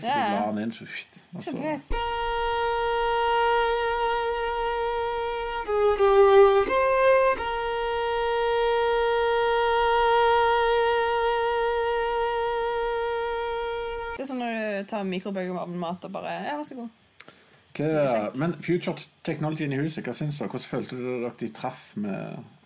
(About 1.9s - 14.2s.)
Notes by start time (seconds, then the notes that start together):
1.92 A#4
5.65 G#4
5.98 G4
6.68 C5
7.37 A#4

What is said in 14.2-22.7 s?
Det er sånn når du tar mikrobølgeovnmat og bare Ja, vær så god. Hva, men future technology inni huset, hva syns dere? Hvordan følte du dere de traff med